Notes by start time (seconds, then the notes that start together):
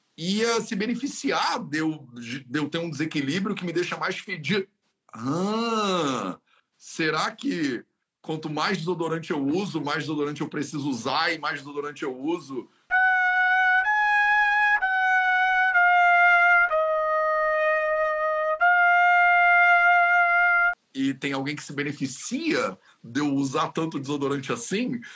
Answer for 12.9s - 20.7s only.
12.90 F#5
13.84 G#5
14.80 F#5
15.73 F5
16.70 D#5
18.59 F5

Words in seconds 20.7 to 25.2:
e tem alguém que se beneficia de eu usar tanto desodorante assim?